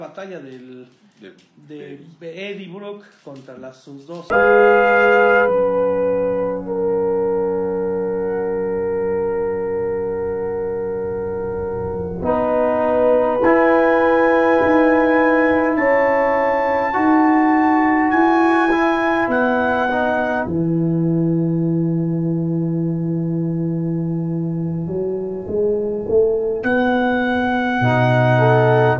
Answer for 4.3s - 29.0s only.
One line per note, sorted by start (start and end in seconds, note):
4.30 5.47 G#3
4.30 5.46 G#4
4.30 6.65 B4
4.30 5.48 F5
5.46 12.21 F#3
5.46 12.22 C#4
5.46 13.42 F#5
6.66 12.24 A#4
12.21 13.39 B3
12.21 13.39 D#4
12.21 15.77 B4
13.42 14.59 E4
13.42 16.93 E4
13.42 15.76 G#5
14.61 15.77 D#4
15.76 16.95 C#4
15.76 16.94 C#5
15.76 18.10 A5
16.93 18.12 D#4
16.93 18.69 F#4
16.93 28.38 B4
18.10 19.27 E4
18.10 19.28 G#5
18.71 19.89 E4
19.27 20.45 B3
19.27 20.46 F#5
19.89 20.47 D#4
20.46 24.86 E3
20.46 27.83 E4
20.46 26.63 G#5
24.86 25.45 F#3
25.47 26.06 G#3
26.08 26.63 A3
26.63 27.80 B3
26.63 28.98 F#5
27.80 28.98 B2
27.80 28.99 D#4
28.38 28.97 A4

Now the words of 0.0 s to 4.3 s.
batalla del, De, de Eddie Brooke contra las, sus dos